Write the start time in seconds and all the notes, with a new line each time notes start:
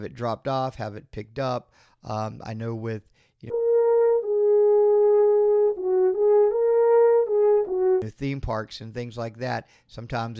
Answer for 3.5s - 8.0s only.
3.50 A#4
4.22 G#4
5.76 F#4
6.13 G#4
6.51 A#4
7.26 G#4
7.67 F#4